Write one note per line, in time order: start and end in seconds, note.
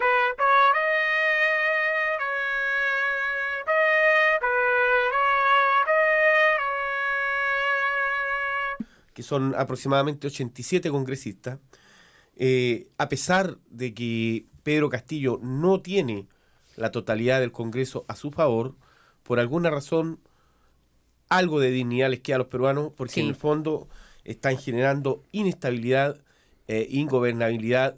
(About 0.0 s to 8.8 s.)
0.00 0.35 B4
0.39 0.73 C#5
0.73 2.18 D#5
2.18 3.65 C#5
3.66 4.39 D#5
4.41 5.11 B4
5.11 5.84 C#5
5.86 6.58 D#5
6.58 8.77 C#5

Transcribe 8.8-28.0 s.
que son aproximadamente 87 congresistas. Eh, a pesar de que Pedro Castillo no tiene la totalidad del Congreso a su favor, por alguna razón algo de dignidad les queda a los peruanos, porque Sí. en el fondo están generando inestabilidad e ingobernabilidad,